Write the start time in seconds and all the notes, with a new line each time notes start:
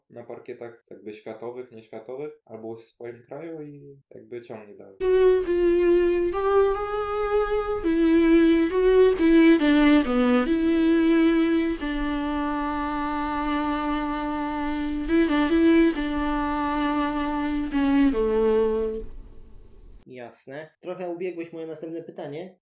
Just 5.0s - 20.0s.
5.00 F#4
5.46 F4
6.32 G4
6.74 G#4
7.84 E4
8.70 F#4
9.19 E4
9.59 D4
10.05 B3
10.46 E4
11.80 D4
15.08 E4
15.28 D4
15.49 E4
15.95 D4
17.71 C#4
18.12 A3